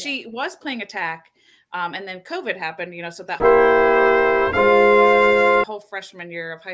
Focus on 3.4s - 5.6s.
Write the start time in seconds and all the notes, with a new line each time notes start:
3.40 A#3 E4 G4 C5
4.52 G#3 F4 C5 F5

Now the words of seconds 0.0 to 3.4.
she was playing attack, um, and then COVID happened. You know, so that